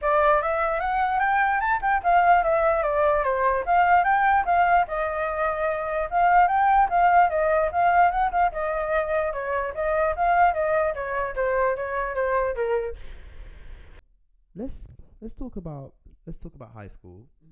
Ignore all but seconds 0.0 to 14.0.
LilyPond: \new Staff \with { instrumentName = "flute" } { \time 4/4 \tempo 4 = 148 d''4 e''4 fis''4 g''4 | a''8 g''8 f''4 e''4 d''4 | c''4 f''4 g''4 f''4 | dis''2. f''4 |
g''4 f''4 dis''4 f''4 | fis''8 f''8 dis''2 cis''4 | dis''4 f''4 dis''4 cis''4 | c''4 cis''4 c''4 ais'4 | }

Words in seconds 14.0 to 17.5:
Let's let's talk about let's talk about high school.